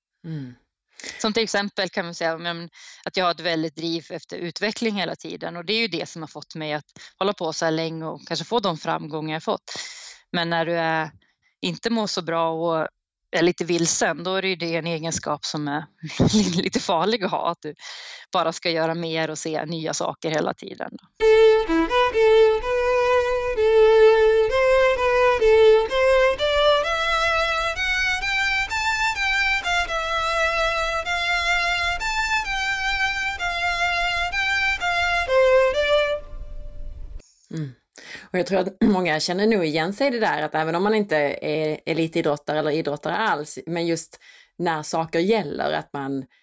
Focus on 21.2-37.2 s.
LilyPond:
\new Staff \with { instrumentName = "violin" } { \time 4/4 \tempo 4 = 128 a'4 e'8 b'8 a'4 b'4~ | b'4 a'2 c''4 | b'4 a'4 c''4 d''4 | e''2 fis''4 g''4 |
a''4 g''4 f''8 e''4.~ | e''4 f''2 a''4 | g''2 f''2 | g''4 f''4 c''4 d''4 | }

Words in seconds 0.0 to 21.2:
Mm. Som till exempel kan man säga att jag har ett väldigt driv efter utveckling hela tiden och det är ju det som har fått mig att hålla på så här länge och kanske få de framgångar jag fått. Men när du är, inte mår så bra och är lite vilsen, då är det ju det en egenskap som är lite farlig att ha, att du bara ska göra mer och se nya saker hela tiden.